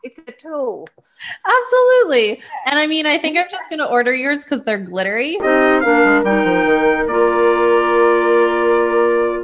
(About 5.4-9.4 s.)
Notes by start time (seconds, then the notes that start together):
5.40 C4 D#4 G4 D#5
5.80 A#3 D4 A#4 F5
6.04 G#3
6.23 G3 D#4 G5
6.44 F3
6.65 D#3
7.06 A#3 F4 D5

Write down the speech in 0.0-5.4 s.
It's a tool. Absolutely. Yeah. And I mean, I think I'm just going to order yours because they're glittery.